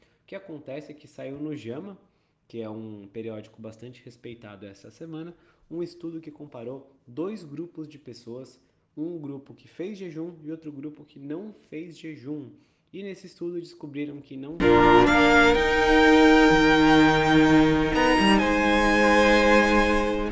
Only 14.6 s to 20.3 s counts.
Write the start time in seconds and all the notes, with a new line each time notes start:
14.60 A#2 D4 F4 A#4
15.07 A#3 A#4 F5
15.54 D#4 G5
16.50 D#3
17.94 B3 A#5
18.19 G3
18.38 G#3 C5 G#5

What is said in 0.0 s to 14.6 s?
o que acontece é que saiu no JAMA, que é um periódico bastante respeitado essa semana, um estudo que comparou dois grupos de pessoas, um grupo que fez jejum e outro grupo que não fez jejum. E nesse estudo descobriram que não